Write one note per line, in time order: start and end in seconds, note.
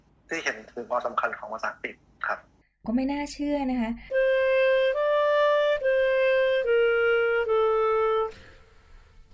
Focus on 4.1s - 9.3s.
4.10 4.94 C5
4.94 5.78 D5
5.81 6.64 C5
6.64 7.45 A#4
7.45 8.30 A4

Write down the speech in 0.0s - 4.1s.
ที่เห็นถึงความสำคัญของภาษาอังกฤษครับก็ไม่น่าเชื่อนะคะ